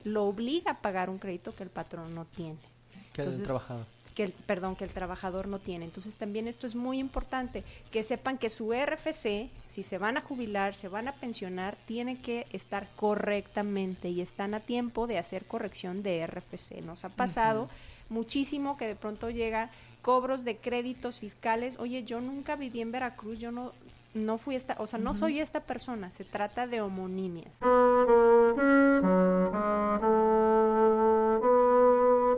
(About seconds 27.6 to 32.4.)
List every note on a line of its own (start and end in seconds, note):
27.62 28.06 B3
28.06 28.54 A#3
28.56 29.02 C#4
29.02 29.49 F#3
29.52 29.99 G#3
30.00 31.40 A3
31.40 32.35 B3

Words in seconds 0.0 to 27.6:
lo obliga a pagar un crédito que el patrón no tiene. Que el trabajador. Que el, perdón, que el trabajador no tiene. Entonces también esto es muy importante, que sepan que su RFC, si se van a jubilar, se van a pensionar, tiene que estar correctamente y están a tiempo de hacer corrección de RFC. Nos ha pasado muchísimo que de pronto llega cobros de créditos fiscales. Oye, yo nunca viví en Veracruz, yo no no fui esta, o sea, no soy esta persona, se trata de homonimias.